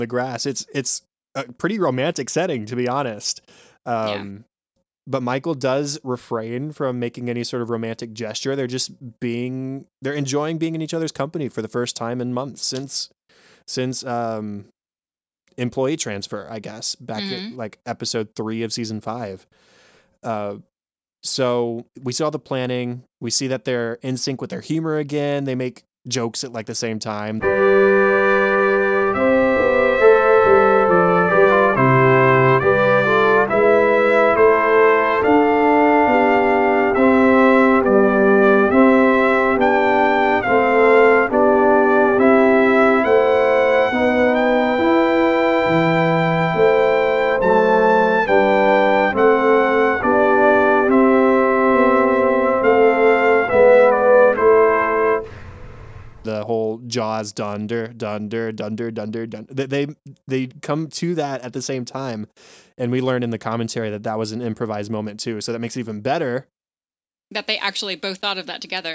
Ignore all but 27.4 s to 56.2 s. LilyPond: <<
  \new Staff \with { instrumentName = "trumpet" } { \time 4/4 \tempo 4 = 69 d''2 e''2 | d''4 c''4 d''4 e''4 | c''4 f''2 e''4 | d''4 e''4 g''4 f''4 |
d''4 e''4 fis''4. g''8~ | g''2. a''4 | g''4 fis''4 d''4 e''4~ | e''4 f''4 e''8 d''8 c''4 | }
  \new Staff \with { instrumentName = "horn" } { \time 4/4 b'2 c''2~ | c''8 b'8 g'4 b'8 a'8 b'4 | a'2 g'2~ | g'2. a'4 |
g'2 c''4 b'4~ | b'2 c''2 | b'4 a'4 g'2~ | g'4 a'4 b'4 a'4 | }
  \new Staff \with { instrumentName = "trombone" } { \time 4/4 g'2. a'4~ | a'8 g'16 f'16 e'4 g'8 f'8 e'4~ | e'4 d'2 c'4 | g4 c'4 d'4 c'4 |
d'4 e'2 dis'4 | e'2. a4 | d'4 c'4 d'4 c'4~ | c'2 b4 e'4 | }
  \new Staff \with { instrumentName = "tuba" } { \time 4/4 g2 c'8 b8 a8 g8 | f8 g8 c4 g4 gis4 | a4 d'4 b4 c'4 | b4 c'4 b4 a4 |
b4 c'4 a4 b4 | e'4 e4 a4 fis4 | g4 a4 b4 c'4 | b4 a4 gis4 a4 | }
>>